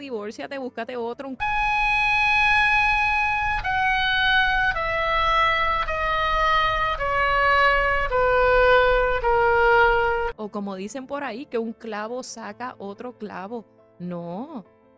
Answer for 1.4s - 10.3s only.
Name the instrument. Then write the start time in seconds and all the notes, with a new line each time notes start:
oboe
1.40 G#5
3.63 F#5
4.74 E5
5.86 D#5
6.98 C#5
8.10 B4
9.22 A#4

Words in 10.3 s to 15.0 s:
O como dicen por ahí, que un clavo saca otro clavo. No,